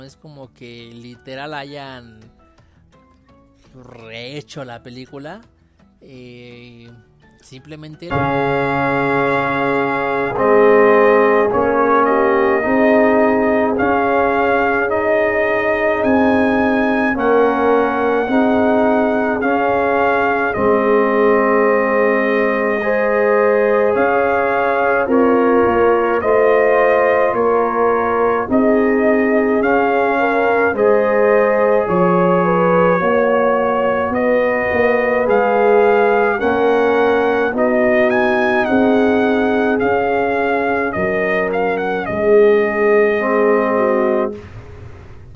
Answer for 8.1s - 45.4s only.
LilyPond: <<
  \new Staff \with { instrumentName = "trumpet" } { \time 4/4 \tempo 4 = 53 f''2 dis''4 cis''8 dis''8~ | dis''4 f''4 dis''4 gis''4 | fis''2 f''4 dis''4~ | dis''2 f''4 cis''4 |
dis''4 cis''4 dis''4 f''4 | dis''4 cis''2 dis''4 | f''4 fis''4 dis''8 gis''8 fis''4 | f''4 dis''8 f''16 fis''16 dis''2 | }
  \new Staff \with { instrumentName = "horn" } { \time 4/4 gis'2.~ gis'8 g'8 | gis'1 | ais'4 gis'2.~ | gis'4 c''4 cis''4 f'4 |
c''4 ais'4 gis'4. ais'8 | c''4 cis''8 b'8 cis''4 b'4~ | b'4 ais'4 fis'4 gis'4~ | gis'4 ais'4 gis'4. fis'8 | }
  \new Staff \with { instrumentName = "trombone" } { \time 4/4 cis'2 c'4 cis'4 | dis'4 cis'4 dis'2 | cis'4 dis'4 cis'4 c'4~ | c'4 gis'2 ais'4 |
f'2 dis'4 cis'4 | gis'2 fis'2 | gis'4 cis'4 dis'2 | cis'2. c'4 | }
  \new Staff \with { instrumentName = "tuba" } { \time 4/4 cis2 gis4 ais4 | c'4 cis'2 c'4 | ais4 c'4 cis'4 gis4~ | gis2 cis'4 c'8 ais8 |
a4 ais4 c'4 cis'4 | gis4 f4 ais4 b8 ais8 | gis4 ais4 b4 c'4 | cis'4 fis4 gis2 | }
>>